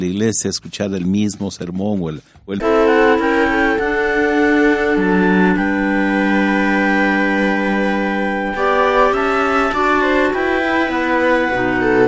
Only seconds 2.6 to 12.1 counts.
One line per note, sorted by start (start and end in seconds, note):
2.60 3.18 C4
2.60 3.79 E4
2.60 3.19 A4
2.60 2.86 E5
2.86 3.16 F#5
3.18 3.77 C#4
3.18 3.49 A#4
3.18 3.78 G5
3.49 5.56 A4
3.78 4.96 D4
3.78 8.55 D4
3.78 4.97 F#5
4.96 5.55 F#3
4.96 5.56 A5
5.56 8.54 G3
5.56 8.53 B4
5.56 9.13 G5
8.54 9.11 B3
8.54 9.72 G4
8.54 9.13 D5
9.11 9.71 C#4
9.11 9.72 E5
9.11 10.33 A5
9.72 10.33 D4
9.72 10.61 F#4
9.72 10.01 D5
10.01 10.30 C5
10.33 10.89 E4
10.33 11.81 B4
10.33 10.90 G5
10.62 11.51 E4
10.89 11.48 B3
10.89 12.08 F#5
11.51 12.08 B2
11.51 12.08 D#4
11.81 12.08 A4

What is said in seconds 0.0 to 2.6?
iglesia a escuchar el mismo sermón o el, o el